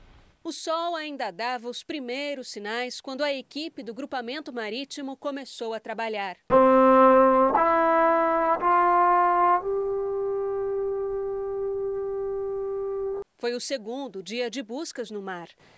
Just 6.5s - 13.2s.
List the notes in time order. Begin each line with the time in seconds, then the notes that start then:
6.50 C4
7.56 E4
8.59 F4
9.61 G4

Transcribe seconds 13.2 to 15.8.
Foi o segundo dia de buscas no mar.